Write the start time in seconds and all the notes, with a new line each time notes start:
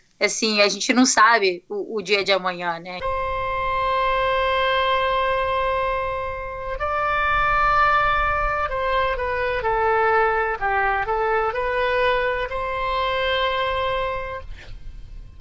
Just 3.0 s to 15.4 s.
3.00 C5
6.78 D5
8.69 C5
9.16 B4
9.62 A4
10.59 G4
11.06 A4
11.53 B4
12.50 C5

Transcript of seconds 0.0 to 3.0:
Assim, a gente não sabe o, o dia de amanhã, né?